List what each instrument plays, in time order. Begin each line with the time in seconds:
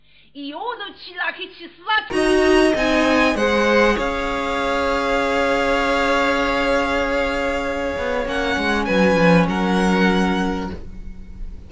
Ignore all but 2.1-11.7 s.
2.10 cello D#4, viola F#4, violin D#5 A#5
2.75 cello C4, viola D#4, violin G#5
3.35 cello G#3, viola G#4, violin C5 F#5
3.95 cello C#4, violin C#5 F5
7.97 cello B3
8.25 cello A#3, viola C#4, violin F#5
8.57 cello G#3
8.84 cello F#3, violin B4 G#5
9.16 cello F3
9.47 cello F#3, violin A#4 F#5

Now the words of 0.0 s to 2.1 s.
以后头去哪去去死啊？